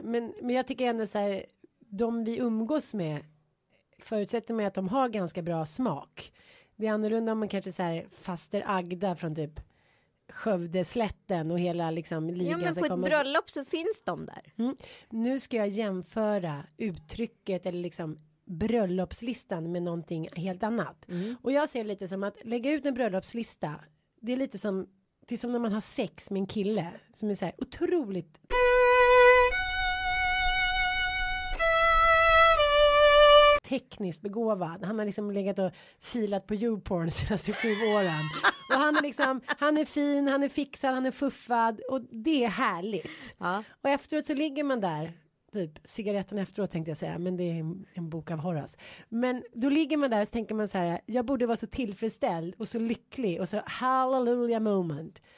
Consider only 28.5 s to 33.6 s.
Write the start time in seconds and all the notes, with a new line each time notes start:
28.51 B4
29.50 F#5
31.59 E5
32.56 D5